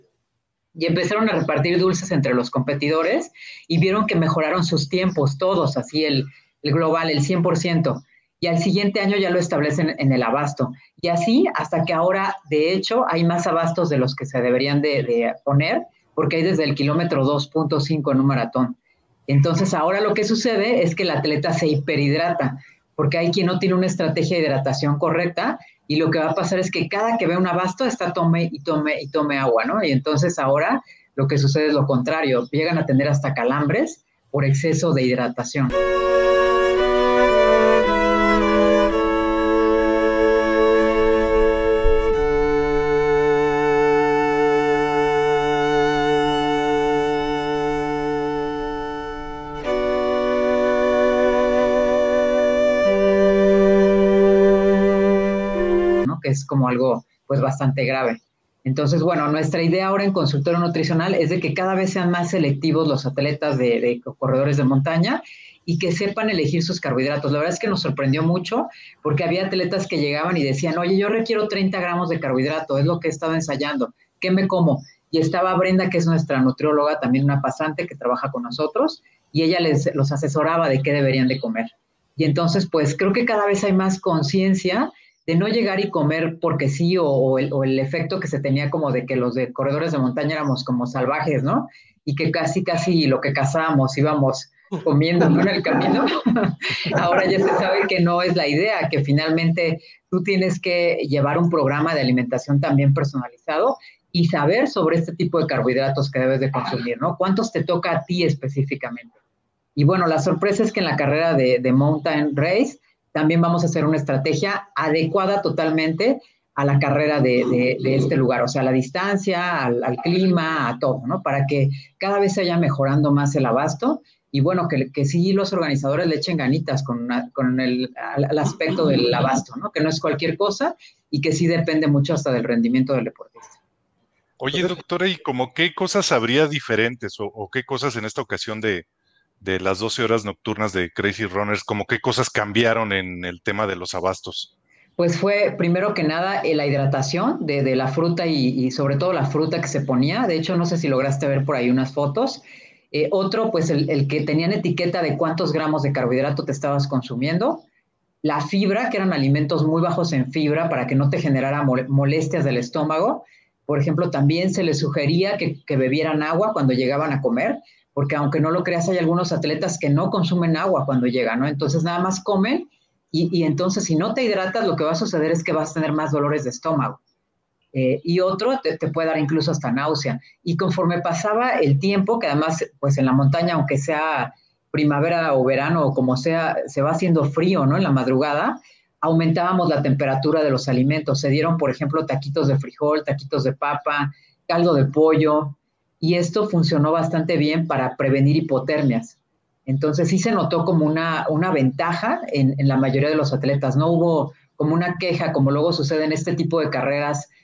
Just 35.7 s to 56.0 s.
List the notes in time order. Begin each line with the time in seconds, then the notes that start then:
35.70 A#3 F#4 C#5
36.76 B3 B4 D5
37.28 A3
37.83 G#3 E4 E5
38.40 D5
38.91 A3 A4 C#5
42.11 D3 D4 F#5
49.64 B3 F#4 D5
52.83 G3 G4 B4
55.54 F4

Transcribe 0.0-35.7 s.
Y empezaron a repartir dulces entre los competidores y vieron que mejoraron sus tiempos, todos, así el, el global, el 100% y al siguiente año ya lo establecen en el abasto. Y así hasta que ahora, de hecho, hay más abastos de los que se deberían de, poner, porque hay desde el kilómetro 2.5 en un maratón. Entonces ahora lo que sucede es que el atleta se hiperhidrata, porque hay quien no tiene una estrategia de hidratación correcta y lo que va a pasar es que cada que ve un abasto está tome y tome y tome agua, ¿no? Y entonces ahora lo que sucede es lo contrario, llegan a tener hasta calambres por exceso de hidratación,